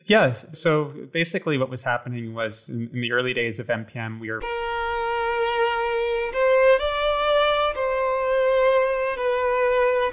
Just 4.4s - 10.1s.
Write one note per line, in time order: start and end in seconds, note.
4.41 6.32 A#4
6.33 6.79 C5
6.79 7.74 D5
7.75 9.17 C5
9.17 10.12 B4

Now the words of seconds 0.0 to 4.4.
Yes. So basically what was happening was in, in the early days of NPM, we were